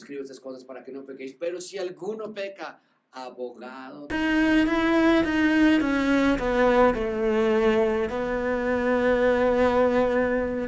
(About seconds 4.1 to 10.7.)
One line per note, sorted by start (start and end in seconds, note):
4.10 4.66 D#4
4.66 5.24 E4
5.24 5.80 D#4
5.80 6.38 C#4
6.38 6.94 B3
6.94 8.09 A3
8.09 10.68 B3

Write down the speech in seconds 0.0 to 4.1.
escribo estas cosas para que no pequéis. Pero si alguno peca, abogado